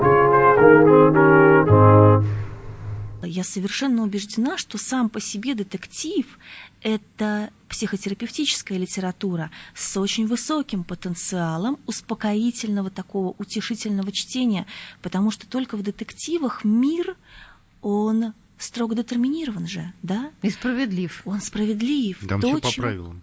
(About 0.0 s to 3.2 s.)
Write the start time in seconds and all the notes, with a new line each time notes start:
0.00 C#3 F4 G#4 C#5
0.31 C5
0.56 D#3 A#3 A#4
0.85 C4 G#4
1.11 C#4 G4 A#4
1.66 G#2 C4 D#4 G#4